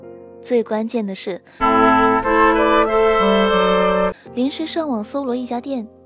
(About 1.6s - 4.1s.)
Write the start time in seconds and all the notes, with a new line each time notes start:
1.60 A2 C4 E4 A4
2.23 A3 E4 A4 C5
2.54 B4 D5
2.84 A4 C5 E5
3.19 G3
3.48 F#3 D5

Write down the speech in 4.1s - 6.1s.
临时上网搜罗一家店，